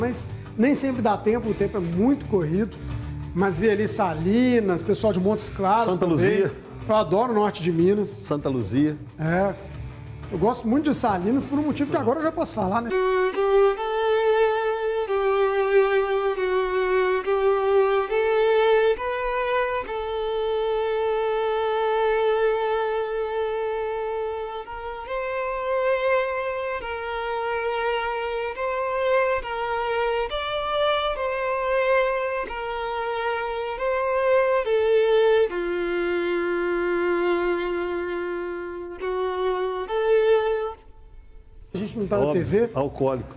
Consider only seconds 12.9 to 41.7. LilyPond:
\new Staff \with { instrumentName = "violin" } { \time 4/4 \tempo 4 = 69 fis'8 g'8 a'4. g'4. | fis'4 g'4 a'4 b'4 | a'1~ | a'4. ais'8 c''2 |
ais'2 c''4 ais'4 | d''4 c''4. ais'4. | c''4 a'4 f'2~ | f'2 fis'4 a'4 | }